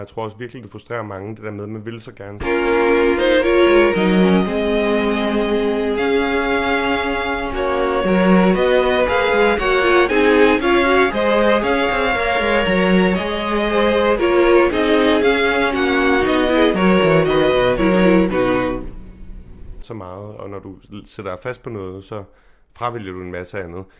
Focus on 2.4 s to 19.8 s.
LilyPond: <<
  \new Staff \with { instrumentName = "violin" } { \time 4/4 \tempo 4 = 117 ais'4. c''8 cis''4 dis''4~ | dis''2. f''4~ | f''2 cis''2 | dis''4 f''4 fis''4 gis''4 |
f''4 dis''4 f''2 | ais''4 dis''2 cis''4 | dis''4 f''4 fis''4 dis''4 | cis''4 dis''4 cis''4 b'4 | }
  \new Staff \with { instrumentName = "violin" } { \time 4/4 f'2 ais'2 | gis'1~ | gis'2 fis'4 ais'4 | b'2 cis''4 gis'4 |
cis''4 c''4 cis''2~ | cis''2 c''4 ais'4 | gis'2 fis'4. gis'8 | ais'4 b'4 ais'4 fis'4 | }
  \new Staff \with { instrumentName = "viola" } { \time 4/4 cis'4. dis'8 f'4 dis'8 cis'8 | c'2. cis'4~ | cis'2. fis'4~ | fis'4 gis'4 fis'8 f'8 dis'4 |
f'8 fis'8 gis'2 ais'4~ | ais'4 gis'2 f'4 | dis'4 cis'2 dis'8 e'8 | fis'2 e'16 dis'16 e'8 dis'4 | }
  \new Staff \with { instrumentName = "cello" } { \time 4/4 ais2~ ais8 gis8 fis4 | gis2. cis'4~ | cis'2 ais4 fis4 | b4 ais8 gis8 ais4 c'4 |
cis'4 gis4 cis'8 c'8 ais8 gis8 | fis4 gis2 ais4 | c'4 cis'4 ais4 b4 | fis8 e8 dis8 b,8 fis4 b,4 | }
>>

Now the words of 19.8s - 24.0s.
så meget, og når du sætter dig fast på noget, så fravælger du en masse andet.